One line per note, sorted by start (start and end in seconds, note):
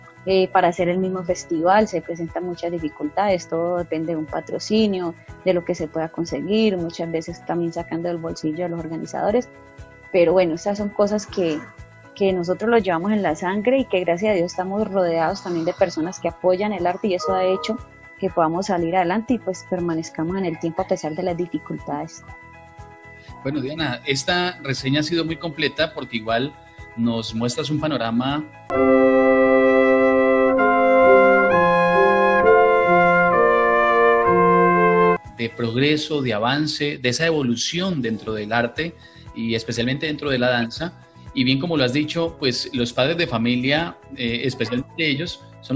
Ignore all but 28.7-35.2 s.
28.70 30.57 C4
28.70 30.56 G4
28.70 33.78 C5
28.70 30.55 E5
30.56 31.03 G#3
30.56 31.48 C4
30.56 31.49 F5
31.04 31.50 G3
31.49 31.93 F3
31.49 35.17 F4
31.49 32.42 G#5
31.93 32.39 G3
32.41 32.85 A3
32.41 33.31 F5
32.85 33.31 F3
33.31 34.26 A#3
33.31 34.24 D5
33.80 34.72 A#4
34.25 35.17 F3
34.25 35.17 C5
34.74 35.17 A4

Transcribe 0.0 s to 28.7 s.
Eh, para hacer el mismo festival se presentan muchas dificultades, todo depende de un patrocinio, de lo que se pueda conseguir, muchas veces también sacando del bolsillo a los organizadores, pero bueno, estas son cosas que, que nosotros lo llevamos en la sangre y que gracias a Dios estamos rodeados también de personas que apoyan el arte y eso ha hecho que podamos salir adelante y pues permanezcamos en el tiempo a pesar de las dificultades. Bueno, Diana, esta reseña ha sido muy completa porque igual nos muestras un panorama